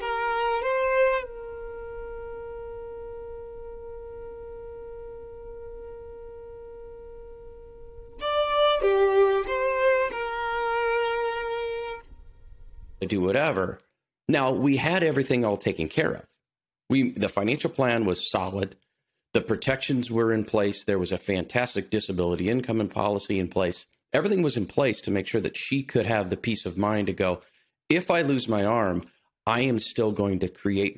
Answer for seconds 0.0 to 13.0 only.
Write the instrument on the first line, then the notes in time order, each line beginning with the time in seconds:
violin
0.00 A#4
0.62 C5
1.23 A#4
8.20 D5
8.82 G4
9.47 C5
10.11 A#4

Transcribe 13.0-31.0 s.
to do whatever. Now, we had everything all taken care of. We the financial plan was solid. The protections were in place. There was a fantastic disability income and policy in place. Everything was in place to make sure that she could have the peace of mind to go, if I lose my arm, I am still going to create